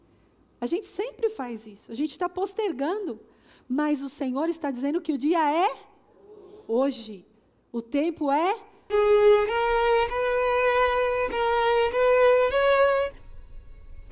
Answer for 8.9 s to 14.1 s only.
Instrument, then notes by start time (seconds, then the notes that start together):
violin
8.90 G#4
9.48 A#4
10.09 B4
11.31 A#4
11.92 B4
12.50 C#5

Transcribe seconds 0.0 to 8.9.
A gente sempre faz isso, a gente está postergando, mas o Senhor está dizendo que o dia é hoje, o tempo é